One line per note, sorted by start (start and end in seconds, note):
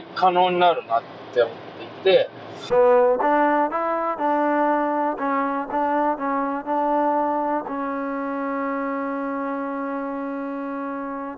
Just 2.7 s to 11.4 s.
2.70 3.19 B3
3.21 3.71 D4
3.71 4.18 E4
4.18 5.17 D4
5.18 5.68 C#4
5.71 6.17 D4
6.17 6.65 C#4
6.65 7.64 D4
7.67 11.38 C#4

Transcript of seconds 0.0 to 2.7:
可能になるなって思っていて、